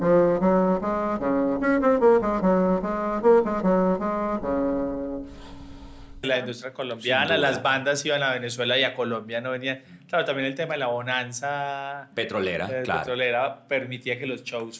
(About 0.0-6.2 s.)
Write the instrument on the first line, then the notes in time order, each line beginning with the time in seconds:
bassoon
0.00 F3
0.39 F#3
0.81 G#3
1.19 C#3
1.60 C#4
1.81 C4
2.00 A#3
2.21 G#3
2.41 F#3
2.82 G#3
3.21 A#3
3.44 G#3
3.62 F#3
3.98 G#3
4.41 C#3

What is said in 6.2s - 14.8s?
la industria colombiana. Las bandas iban a Venezuela y a Colombia no venían. Claro, también el tema de la bonanza Petrolera, eh, claro. petrolera permitía que los shows